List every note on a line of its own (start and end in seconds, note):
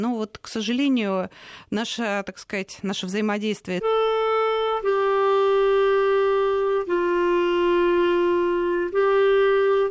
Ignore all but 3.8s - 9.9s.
3.80 4.82 A4
4.83 6.86 G4
6.86 8.90 F4
8.92 9.90 G4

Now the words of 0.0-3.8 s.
Но вот, к сожалению, наше, так сказать, наше взаимодействие